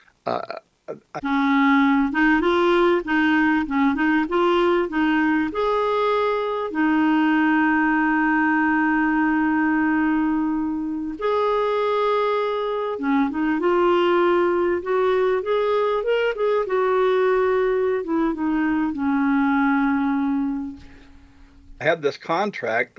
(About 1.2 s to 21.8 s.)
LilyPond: \new Staff \with { instrumentName = "clarinet" } { \time 4/4 \tempo 4 = 98 cis'4. dis'8 f'4 dis'4 | cis'8 dis'8 f'4 dis'4 gis'4~ | gis'4 dis'2.~ | dis'1~ |
dis'16 gis'2. cis'8 dis'16~ | dis'16 f'2 fis'4 gis'8.~ | gis'16 ais'8 gis'8 fis'2~ fis'16 e'8 | dis'4 cis'2. | }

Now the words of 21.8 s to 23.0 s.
had this contract